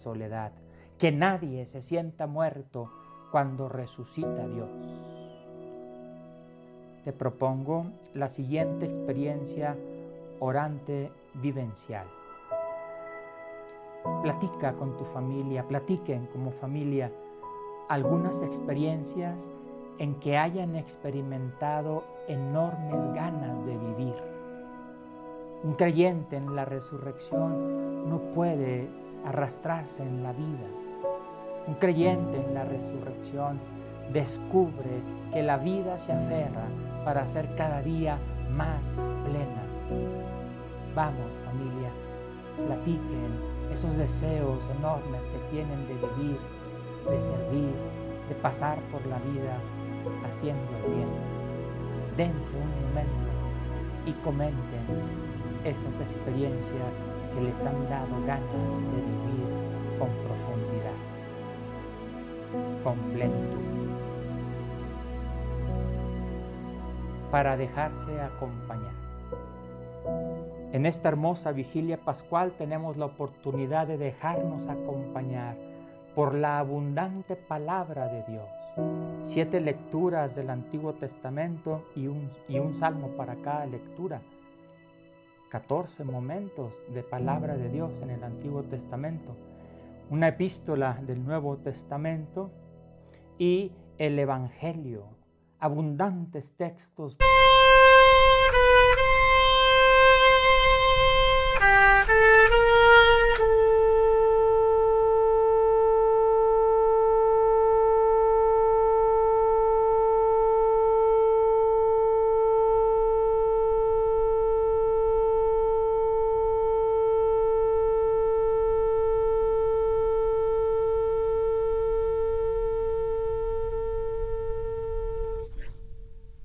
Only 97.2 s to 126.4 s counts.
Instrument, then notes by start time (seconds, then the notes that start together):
oboe
97.20 C5
98.52 B4
98.96 C5
101.60 G4
102.08 A4
102.49 A#4
103.38 A4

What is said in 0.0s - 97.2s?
soledad. Que nadie se sienta muerto cuando resucita Dios. Te propongo la siguiente experiencia orante vivencial. Platica con tu familia, platiquen como familia algunas experiencias en que hayan experimentado enormes ganas de vivir un creyente en la resurrección no puede arrastrarse en la vida. Un creyente en la resurrección descubre que la vida se aferra para ser cada día más plena. Vamos familia, platiquen esos deseos enormes que tienen de vivir, de servir, de pasar por la vida haciendo el bien. Dense un momento y comenten esas experiencias que les han dado ganas de vivir con profundidad, con plenitud, para dejarse acompañar. En esta hermosa vigilia pascual tenemos la oportunidad de dejarnos acompañar por la abundante palabra de Dios. Siete lecturas del Antiguo Testamento y un, y un salmo para cada lectura 14 momentos de palabra de Dios en el Antiguo Testamento, una epístola del Nuevo Testamento y el Evangelio, abundantes textos